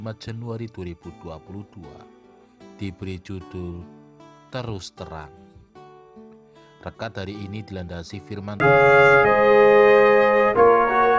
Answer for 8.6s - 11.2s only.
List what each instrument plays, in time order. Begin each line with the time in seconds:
8.60 tuba C#3, trombone G#4, horn C#5, trumpet F5
9.23 tuba G#3, horn C5, trumpet D#5
10.55 tuba A#3, trombone F4, horn A#4, trumpet C#5
10.89 trombone F#4